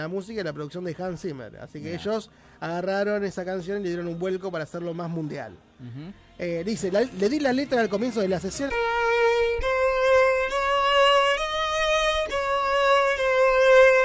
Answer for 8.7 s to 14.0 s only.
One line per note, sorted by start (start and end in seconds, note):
8.70 9.59 A#4
9.61 10.50 C5
10.50 11.37 C#5
11.37 12.26 D#5
12.30 13.17 C#5
13.17 14.05 C5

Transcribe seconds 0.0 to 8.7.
la música y la producción de Hans Zimmer. Así que ellos agarraron esa canción y le dieron un vuelco para hacerlo más mundial. Eh, dice, "La- le di la letra al comienzo de la sesión